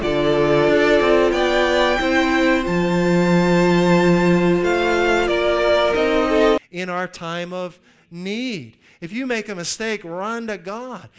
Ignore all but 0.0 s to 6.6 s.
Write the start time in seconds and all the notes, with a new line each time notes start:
0.00 D3 F4 A4 D5
0.67 D4
1.00 C4
1.31 B3 D5 G5
1.99 C4 E4 C5
2.63 F3 F4 A5
4.62 A3 F5
5.27 A#3 A#4 D5
5.93 C4 D#4 D#5
6.29 A4